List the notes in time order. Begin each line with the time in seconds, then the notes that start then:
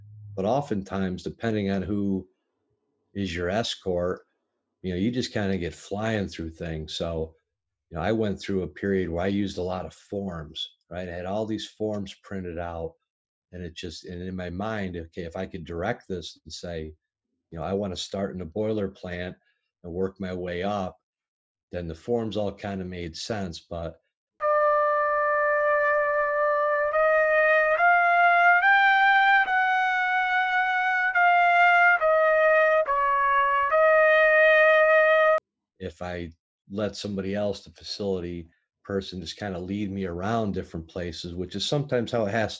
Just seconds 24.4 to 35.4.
24.40 D5
26.92 D#5
27.77 F5
28.61 G5
29.46 F#5
31.14 F5
32.00 D#5
32.86 C#5
33.70 D#5